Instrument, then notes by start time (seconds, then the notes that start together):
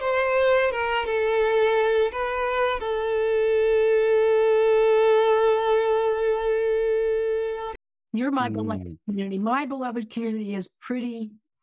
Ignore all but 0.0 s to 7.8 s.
violin
0.00 C5
0.71 A#4
1.05 A4
2.11 B4
2.79 A4